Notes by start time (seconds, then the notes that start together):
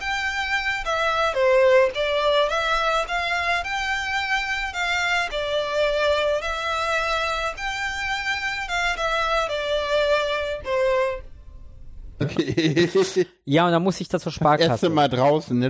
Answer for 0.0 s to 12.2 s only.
0.00 G5
0.85 E5
1.34 C5
1.94 D5
2.49 E5
3.08 F5
3.63 G5
4.73 F5
5.31 D5
6.41 E5
7.57 G5
8.68 F5
8.96 E5
9.48 D5
10.64 C5